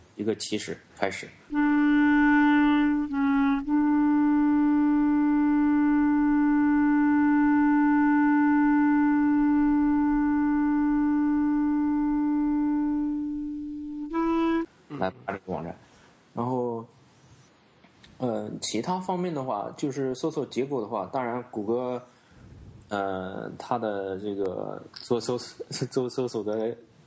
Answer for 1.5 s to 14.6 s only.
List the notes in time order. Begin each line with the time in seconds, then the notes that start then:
1.50 D4
3.08 C#4
3.64 D4
14.10 E4